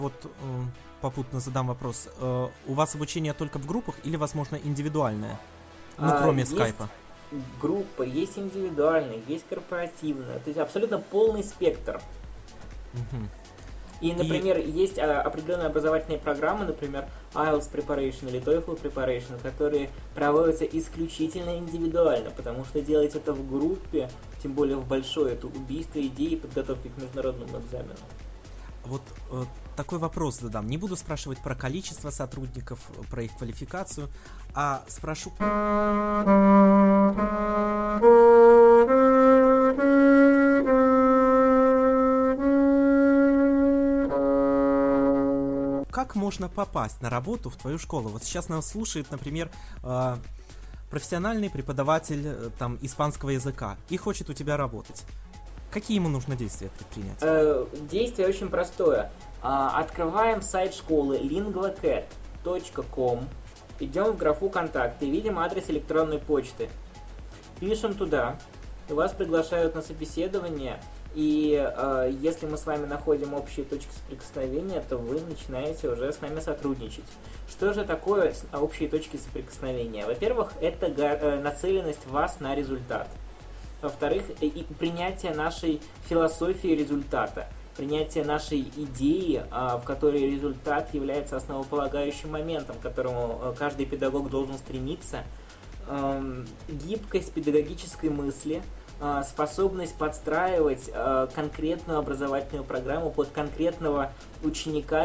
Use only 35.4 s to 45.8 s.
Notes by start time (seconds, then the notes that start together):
35.40 G#3
36.25 G3
37.16 G#3
38.00 A#3
38.86 C4
39.77 C#4
40.64 C4
42.36 C#4
44.08 C#3